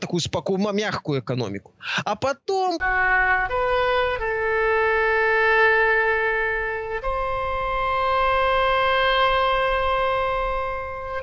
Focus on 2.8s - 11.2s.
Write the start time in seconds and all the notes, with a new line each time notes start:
2.80 F#4
3.49 B4
4.19 A4
7.02 C5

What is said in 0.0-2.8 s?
такую спокойную, мягкую экономику, а потом